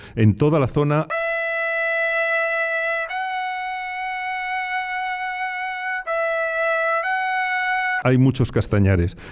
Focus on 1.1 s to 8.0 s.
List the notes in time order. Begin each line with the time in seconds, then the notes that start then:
1.10 E5
3.09 F#5
6.06 E5
7.03 F#5